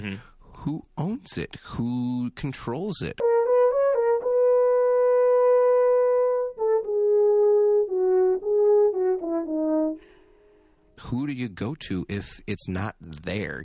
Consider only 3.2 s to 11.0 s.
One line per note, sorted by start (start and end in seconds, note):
3.20 3.46 A#4
3.46 3.71 B4
3.71 3.94 C#5
3.94 4.20 A#4
4.22 6.57 B4
6.57 6.83 A4
6.83 7.87 G#4
7.87 8.40 F#4
8.42 8.93 G#4
8.93 9.19 F#4
9.21 9.45 E4
9.45 9.97 D#4